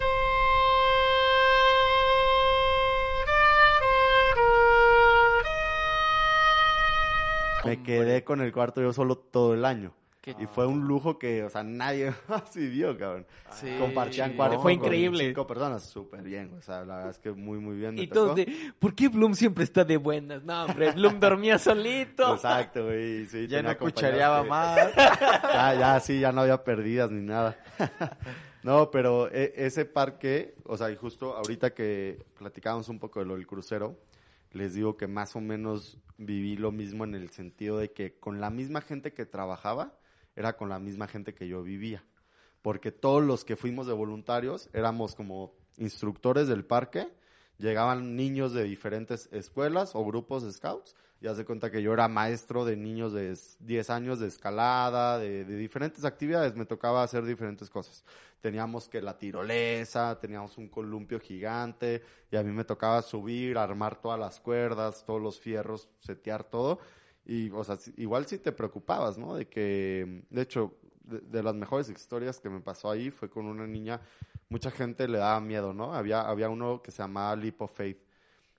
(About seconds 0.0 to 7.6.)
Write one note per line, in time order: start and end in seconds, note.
0.00 3.26 C5
3.26 3.80 D5
3.80 4.35 C5
4.35 5.43 A#4
5.43 7.61 D#5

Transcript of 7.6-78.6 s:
me quedé con el cuarto yo solo todo el año. Qué- Y fue un lujo que, o sea, nadie más vivió, cabrón. Sí. Compartían cuarto. Fue con increíble. Cinco personas, súper bien. O sea, la verdad es que muy, muy bien. me Y todos de, ¿por qué Bloom siempre está de buenas? No, hombre, Bloom dormía solito. Exacto, güey. Sí, Ya no cuchareaba que- más. ya, ya, sí, ya no había perdidas ni nada. no, pero e- ese parque, o sea, y justo ahorita que platicábamos un poco de lo del crucero, les digo que más o menos viví lo mismo en el sentido de que con la misma gente que trabajaba, era con la misma gente que yo vivía. Porque todos los que fuimos de voluntarios éramos como instructores del parque, llegaban niños de diferentes escuelas o grupos de scouts, y haz de cuenta que yo era maestro de niños de s- 10 años de escalada, de, de diferentes actividades, me tocaba hacer diferentes cosas. Teníamos que la tirolesa, teníamos un columpio gigante, y a mí me tocaba subir, armar todas las cuerdas, todos los fierros, setear todo, y, o sea, igual sí te preocupabas, ¿no? De que, de hecho, de, de las mejores historias que me pasó ahí fue con una niña, mucha gente le daba miedo, ¿no? Había, había uno que se llamaba Leap of Faith.